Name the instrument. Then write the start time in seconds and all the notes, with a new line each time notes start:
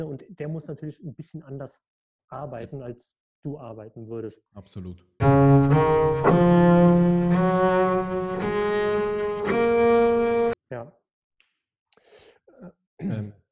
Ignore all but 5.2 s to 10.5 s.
double bass
5.20 C#3
5.72 D#3
6.30 F3
7.34 F#3
8.41 G#3
9.51 A#3